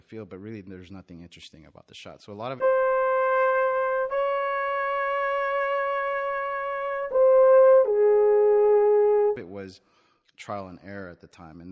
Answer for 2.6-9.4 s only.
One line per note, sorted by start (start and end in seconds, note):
2.60 4.10 C5
4.10 7.10 C#5
7.11 7.85 C5
7.85 9.35 G#4